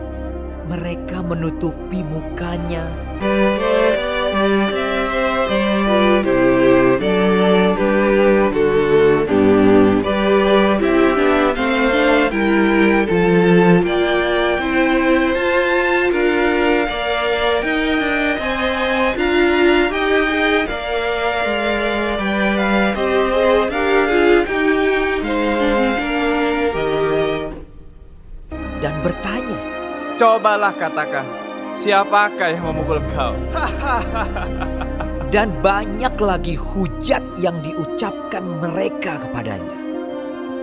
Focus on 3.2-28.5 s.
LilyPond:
<<
  \new Staff \with { instrumentName = "violin" } { \time 4/4 \tempo 4 = 79 d''2 e''4 d''4 | c''4 d''4 b'4 a'4 | g'4 d''4 e''4 f''4 | g''4 a''4 g''2 |
a''4 f''2 g''4 | gis''4 ais''4 g''4 f''4~ | f''4 g''8 f''8 dis''4 f''4 | g''4 f''2 dis''4 | }
  \new Staff \with { instrumentName = "violin" } { \time 4/4 b'8 c''8 d''4. c''4 b'8 | g'4 a'4 g'4 fis'4 | d'4 b'4 g'4 c''4 | ais'4 a'4 d''4 c''4~ |
c''4 ais'4 d''4 dis''4~ | dis''4 f''4 dis''4 d''4~ | d''2 c''4 ais'8 gis'8 | g'4 c''4 ais'2 | }
  \new Staff \with { instrumentName = "viola" } { \time 4/4 g'2.~ g'8 f'8 | e'4 d'2~ d'8 a8 | b4 g'4 e'8 d'8 c'8 d'8 | e'4 f'2 e'4 |
f'2 ais'2 | c''4 f'4 g'8 gis'8 ais'4~ | ais'4 b'4 g'8 gis'8 g'8 f'8 | dis'4. d'16 c'16 d'4 g'4 | }
  \new Staff \with { instrumentName = "cello" } { \time 4/4 g8 a8 b8 g8 c'4 g4 | c4 fis4 g4 d4 | g,4 g4 c'8 b8 a4 | g4 f4 ais4 c'4 |
f'4 d'4 ais4 dis'8 d'8 | c'4 d'4 dis'4 ais4 | gis4 g4 c'4 d'4 | dis'4 gis4 ais4 dis4 | }
>>